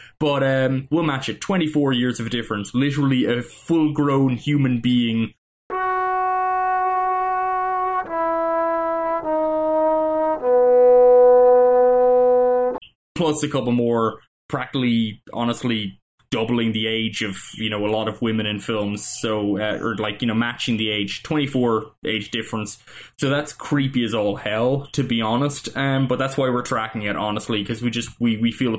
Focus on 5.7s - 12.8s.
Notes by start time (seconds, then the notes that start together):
5.70 F#4
8.05 E4
9.23 D#4
10.39 B3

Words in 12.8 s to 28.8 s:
plus a couple more, practically, honestly, doubling the age of you know a lot of women in films. So uh, or like you know matching the age 24 age difference. So that's creepy as all hell to be honest. Um but that's why we're tracking it honestly because we just we we feel the